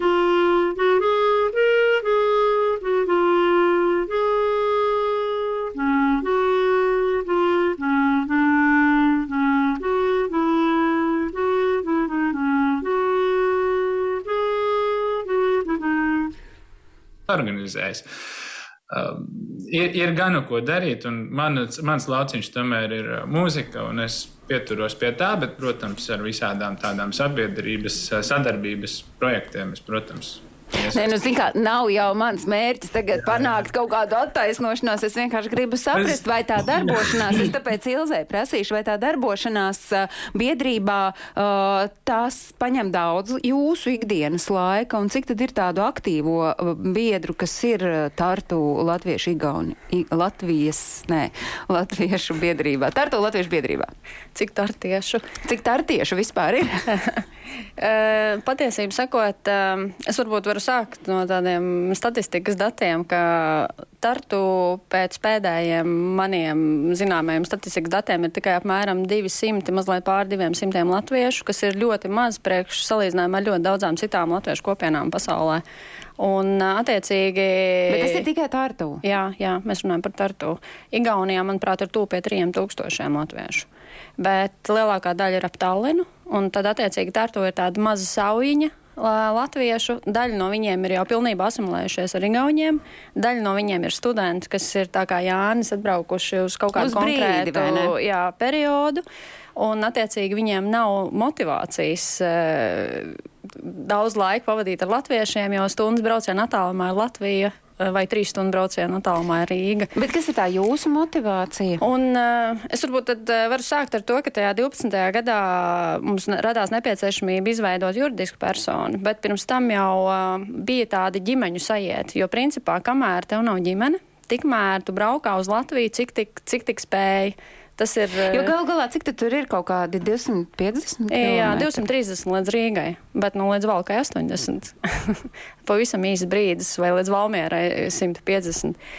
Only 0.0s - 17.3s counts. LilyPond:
\new Staff \with { instrumentName = "clarinet" } { \time 4/4 \tempo 4 = 118 f'4. fis'8 gis'4 ais'4 | gis'4. fis'8 f'2 | gis'2.~ gis'16 cis'8.~ | cis'16 fis'2 f'4 cis'8.~ |
cis'16 d'2 cis'4 fis'8.~ | fis'16 e'2 fis'4 e'8 dis'16~ | dis'16 cis'4 fis'2~ fis'8. | gis'2 fis'8. e'16 dis'4 | }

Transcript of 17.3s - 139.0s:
organizējis. Um, ir, ir gana ko darīt, un mans, mans lauciņš tomēr ir mūzika, un es pieturos pie tā, bet, protams, ar visādām tādām sabiedrības sadarbības projektiem, es, protams, Nē, nu, zin kā, nav jau mans mērķis tagad panākt kaut kādu attaisnošanos. Es vienkārši gribu saprast, vai tā darbošanās, es tāpēc Ilzē prasīšu, vai tā darbošanās biedrībā uh, tās paņem daudz jūsu ikdienas laika, un cik tad ir tādu aktīvo biedru, kas ir Tartu Latviešu Igauni, Latvijas, nē, Latviešu biedrībā, Tartu Latviešu biedrībā. Cik tartiešu? Cik tartiešu vispār ir? Patiesību sakot, es varbūt varu sākt no tādiem statistikas datiem, ka Tartu pēc pēdējiem maniem zināmajiem statistikas datiem ir tikai apmēram 200, mazliet pār 200 latviešu, kas ir ļoti maz priekš salīdzinājumā ar ļoti daudzām citām latviešu kopienām pasaulē. Un, attiecīgi. Bet tas ir tikai Tartu. Jā, jā, mēs runājam par Tartu. Igaunijā, manuprāt, ir tūp pie 3000 latviešu. Bet lielākā daļa ir ap Tallinu, un tad, attiecīgi, Tartu ir tāda maza saujiņa la- latviešu, daļa no viņiem ir jau pilnībā asimilējušies ar igauņiem, daļa no viņiem ir studenti, kas ir tā kā Jānis atbraukuši uz kaut kādu Uz brīdi, konkrētu jā, periodu. Un, attiecīgi, viņiem nav motivācijas eh, daudz laika pavadīt ar latviešiem, jo stundas brauciena attālumā ir Latvija eh, vai trīs stundu brauciena attālumā ir Rīga. Bet kas ir tā jūsu motivācija? Un, uh, es varbūt tad, uh, varu sākt ar to, ka tajā 12. gadā mums radās nepieciešamība izveidot juridisku personu, bet pirms tam jau uh, bija tāda ģimeņu sajieta. Jo, principā, kamēr tev nav ģimene, tikmēr tu braukā uz Latviju, cik tik, cik tik spēj. Tas ir. Jo gal galā, cik tur ir kaut kādi 250? Jā, kilometri? 230 līdz Rīgai, bet nu, līdz Valkai 80. Pavisam īsts brīdis, vai līdz Valmierai 150.